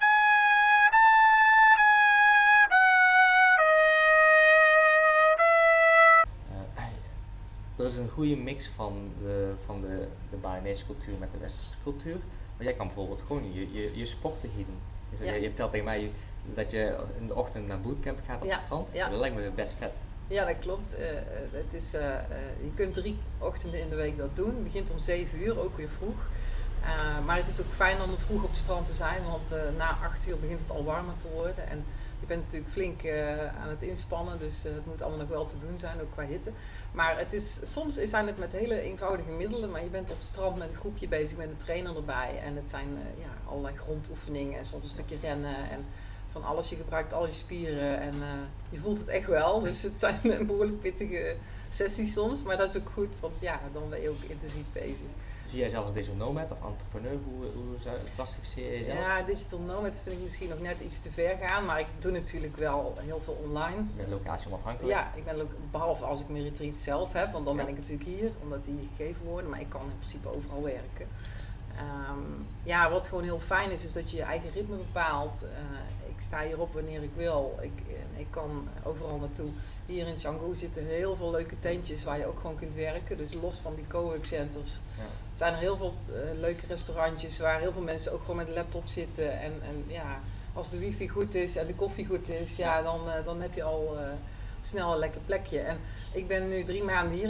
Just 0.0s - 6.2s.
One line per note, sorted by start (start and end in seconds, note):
0.00 0.90 G#5
0.92 1.77 A5
1.77 2.66 G#5
2.70 3.58 F#5
3.58 5.37 D#5
5.37 6.24 E5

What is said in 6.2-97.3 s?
Uh, er is een goede mix van de, van de, de Balinese cultuur met de westerse cultuur. Maar jij kan bijvoorbeeld gewoon je, je, je sporten hier doen. Dus ja. Je vertelt tegen mij dat je in de ochtend naar bootcamp gaat op het strand. Ja. Dat lijkt me best vet. Ja, dat klopt. Uh, het is, uh, uh, je kunt drie ochtenden in de week dat doen. Het begint om 7 uur, ook weer vroeg. Uh, maar het is ook fijn om vroeg op het strand te zijn, want uh, na acht uur begint het al warmer te worden. En je bent natuurlijk flink uh, aan het inspannen, dus het moet allemaal nog wel te doen zijn, ook qua hitte. Maar het is, soms zijn het met hele eenvoudige middelen, maar je bent op het strand met een groepje bezig met een trainer erbij. En het zijn ja, allerlei grondoefeningen en soms een stukje rennen. En van alles. Je gebruikt al je spieren en je voelt het echt wel. Dus het zijn behoorlijk pittige sessies soms. Maar dat is ook goed, want ja, dan ben je ook intensief bezig. Zie jij zelf als digital nomad of entrepreneur? Hoe, hoe klassificeer je jezelf? Ja, digital nomad vind ik misschien nog net iets te ver gaan. Maar ik doe natuurlijk wel heel veel online. Je bent locatie onafhankelijk? Ja, ik ben behalve als ik mijn retreat zelf heb. Want dan ben ik natuurlijk hier, omdat die gegeven worden. Maar ik kan in principe overal werken. Um, ja, wat gewoon heel fijn is, is dat je je eigen ritme bepaalt. Uh, ik sta hierop wanneer ik wil. Ik, ik kan overal naartoe. Hier in Canggu zitten heel veel leuke tentjes waar je ook gewoon kunt werken. Dus los van die co-work centers ja. zijn er heel veel uh, leuke restaurantjes waar heel veel mensen ook gewoon met een laptop zitten. En, en ja, als de wifi goed is en de koffie goed is, ja, dan, uh, dan heb je al snel een lekker plekje. En ik ben nu drie maanden hier.